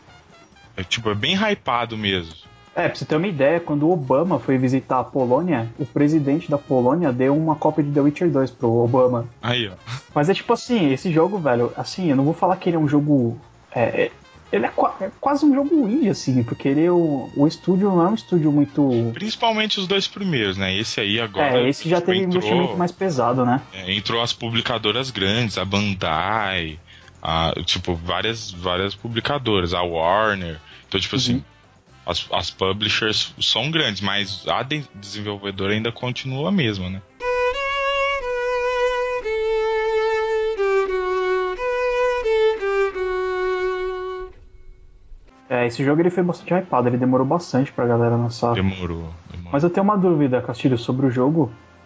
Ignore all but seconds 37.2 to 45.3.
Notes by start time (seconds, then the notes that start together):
37.20 B4
37.53 C#5
38.21 B4
39.23 A4
40.56 G4
40.88 F#4
41.57 B4
42.23 A4
42.59 G4
42.94 F#4